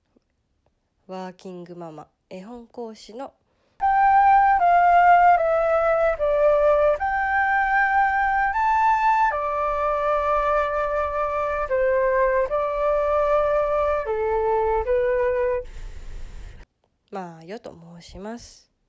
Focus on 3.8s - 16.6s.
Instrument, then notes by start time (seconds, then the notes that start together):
flute
3.80 G5
4.59 F5
5.36 E5
6.18 D5
6.98 G5
8.53 A5
9.31 D5
11.69 C5
12.49 D5
14.06 A4
14.85 B4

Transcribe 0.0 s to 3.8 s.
ワーキングママ絵本講師の